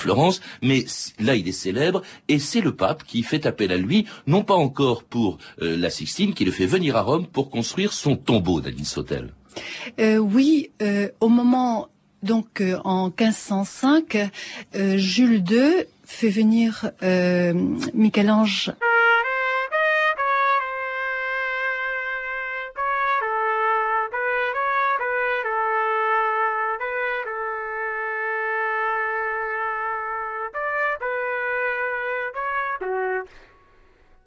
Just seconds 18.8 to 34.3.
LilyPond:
\new Staff \with { instrumentName = "trumpet" } { \time 4/4 \tempo 4 = 133 ais'4 c''4 dis''4 cis''4 | c''1~ | c''8. cis''4 a'2 b'16~ | b'8. cis''4 b'4 a'4~ a'16~ |
a'4.~ a'16 b'4 a'4~ a'16~ | a'1~ | a'2 d''4 b'4~ | b'2 cis''4 fis'4 | }